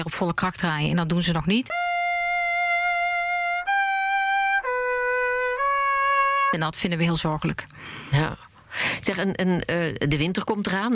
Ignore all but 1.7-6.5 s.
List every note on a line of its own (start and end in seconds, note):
1.70 3.64 F5
3.66 4.63 G5
4.63 5.57 B4
5.57 6.53 C#5